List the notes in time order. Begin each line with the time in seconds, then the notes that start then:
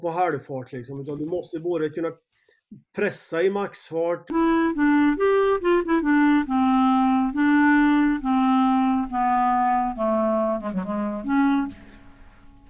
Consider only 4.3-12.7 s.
4.30 E4
4.73 D4
5.16 G4
5.61 F4
5.84 E4
6.01 D4
6.46 C4
7.33 D4
8.21 C4
9.09 B3
9.95 A3
10.60 G#3
10.73 F#3
10.83 G#3
11.24 C#4